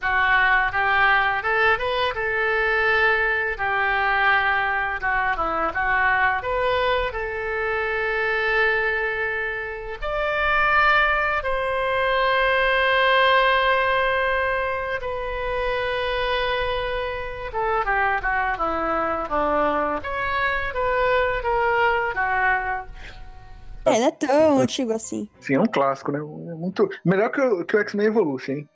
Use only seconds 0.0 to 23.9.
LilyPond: \new Staff \with { instrumentName = "oboe" } { \time 4/4 \tempo 4 = 84 fis'4 g'4 a'8 b'8 a'4~ | a'4 g'2 fis'8 e'8 | fis'4 b'4 a'2~ | a'2 d''2 |
c''1~ | c''4 b'2.~ | b'8 a'8 g'8 fis'8 e'4 d'4 | cis''4 b'4 ais'4 fis'4 | }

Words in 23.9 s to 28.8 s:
É, não é tão antigo assim. Sim, é um clássico, né? É muito. Melhor que o, que o X-Men Evolution, hein?